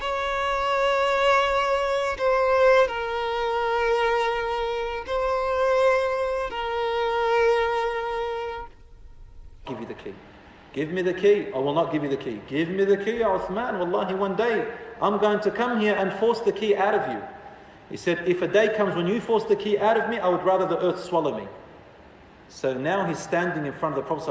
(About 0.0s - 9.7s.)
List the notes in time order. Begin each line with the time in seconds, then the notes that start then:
0.00 C#5
2.18 C5
2.87 A#4
5.06 C5
6.50 A#4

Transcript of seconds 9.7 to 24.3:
give you the key. Give me the key. I will not give you the key. Give me the key, Ya Uthman. Wallahi, one day I'm going to come here and force the key out of you. He said, If a day comes when you force the key out of me, I would rather the earth swallow me. So now he's standing in front of the Prophet